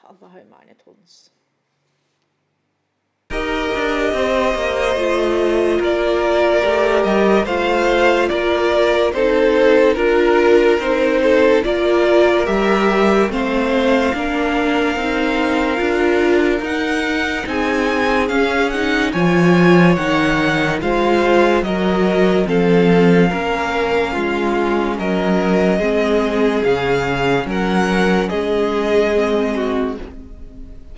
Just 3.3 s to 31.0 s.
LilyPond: <<
  \new Staff \with { instrumentName = "violin" } { \time 4/4 \tempo 4 = 72 dis''2. d''4~ | d''8 dis''8 f''4 d''4 c''4 | ais'4 c''4 d''4 e''4 | f''1 |
fis''4 gis''4 f''8 fis''8 gis''4 | fis''4 f''4 dis''4 f''4~ | f''2 dis''2 | f''4 fis''4 dis''2 | }
  \new Staff \with { instrumentName = "violin" } { \time 4/4 ais'4 c''2 ais'4~ | ais'4 c''4 ais'4 a'4 | ais'4. a'8 ais'2 | c''4 ais'2.~ |
ais'4 gis'2 cis''4~ | cis''4 c''4 ais'4 a'4 | ais'4 f'4 ais'4 gis'4~ | gis'4 ais'4 gis'4. fis'8 | }
  \new Staff \with { instrumentName = "viola" } { \time 4/4 g'2 f'2 | g'4 f'2 dis'4 | f'4 dis'4 f'4 g'4 | c'4 d'4 dis'4 f'4 |
dis'2 cis'8 dis'8 f'4 | dis'4 f'4 fis'4 c'4 | cis'2. c'4 | cis'2. c'4 | }
  \new Staff \with { instrumentName = "cello" } { \time 4/4 dis'8 d'8 c'8 ais8 a4 ais4 | a8 g8 a4 ais4 c'4 | d'4 c'4 ais4 g4 | a4 ais4 c'4 d'4 |
dis'4 c'4 cis'4 f4 | dis4 gis4 fis4 f4 | ais4 gis4 fis4 gis4 | cis4 fis4 gis2 | }
>>